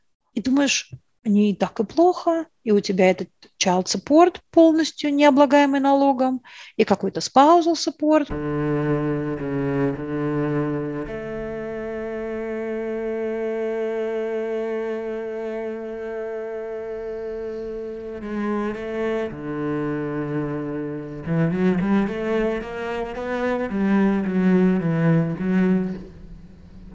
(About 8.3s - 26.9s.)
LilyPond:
\new Staff \with { instrumentName = "cello" } { \time 4/4 \tempo 4 = 109 d2 cis4 d4~ | d4 a2.~ | a1~ | a1~ |
a2 gis4 a4 | d2.~ d8 e8 | fis8 g8 a4 ais4 b4 | g4 fis4 e4 fis4 | }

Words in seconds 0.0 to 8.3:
и думаешь, не так и плохо, и у тебя этот child support полностью не облагаемый налогом, и какой-то spousal support